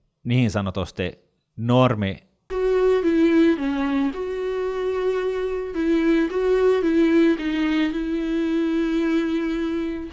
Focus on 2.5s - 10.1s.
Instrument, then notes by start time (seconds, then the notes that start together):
viola
2.50 F#4
3.03 E4
3.57 C#4
4.13 F#4
5.74 E4
6.30 F#4
6.82 E4
7.38 D#4
7.91 E4